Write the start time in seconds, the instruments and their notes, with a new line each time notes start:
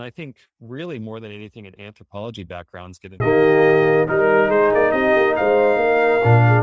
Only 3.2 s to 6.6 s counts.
3.20 tuba D#3, trombone A#3, horn G4, trumpet D#5
4.07 tuba G3, trombone D#4, trumpet A#4, horn A#4
4.47 tuba G#3, horn G#4, trumpet C5
4.73 tuba A#3, trumpet D5
4.91 tuba C4, horn G4, trumpet D#5
5.16 tuba A#3
5.36 tuba G#3, horn C5, trumpet F5
5.76 tuba A#3, horn A#4
6.23 tuba A#2, trombone D4
6.46 horn G#4